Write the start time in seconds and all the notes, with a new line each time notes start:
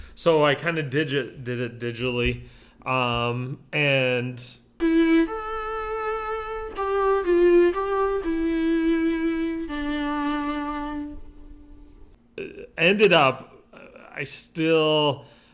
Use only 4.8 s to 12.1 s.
4.80 E4
5.27 A4
6.76 G4
7.24 F4
7.73 G4
8.23 E4
9.68 D4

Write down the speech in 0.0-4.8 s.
so i kind of digit did it digitally um, and